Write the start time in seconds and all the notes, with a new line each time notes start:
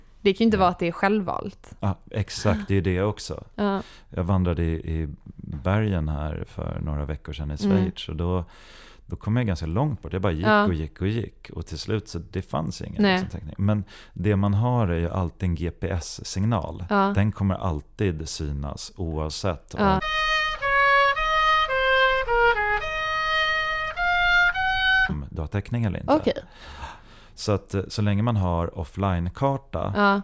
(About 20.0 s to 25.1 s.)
20.00 D#5
20.61 C#5
21.15 D#5
21.68 C5
22.26 A#4
22.54 G#4
22.80 D#5
23.95 F5
24.53 F#5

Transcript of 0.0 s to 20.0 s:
Det kan ju inte vara att det är självvalt. ja exakt, det är det också. Ja, Jag vandrade i, i bergen här för några veckor sedan i Mm. Schweiz. Och då, då kom jag ganska långt bort. Jag bara gick Ja. och gick och gick. Och till slut så det fanns ingen liksom, täckning. Men det man har är ju alltid en GPS-signal. Ja. Den kommer alltid synas oavsett Ja.